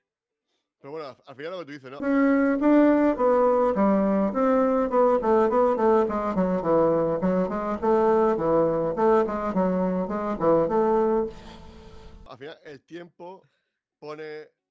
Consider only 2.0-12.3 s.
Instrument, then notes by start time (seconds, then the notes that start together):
bassoon
2.00 C#4
2.60 D4
3.16 B3
3.75 G3
4.33 C4
4.90 B3
5.22 A3
5.49 B3
5.76 A3
6.08 G#3
6.35 F#3
6.61 E3
7.21 F#3
7.48 G#3
7.81 A3
8.36 E3
8.95 A3
9.26 G#3
9.54 F#3
10.07 G#3
10.39 E3
10.68 A3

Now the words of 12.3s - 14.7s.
Al final el tiempo pone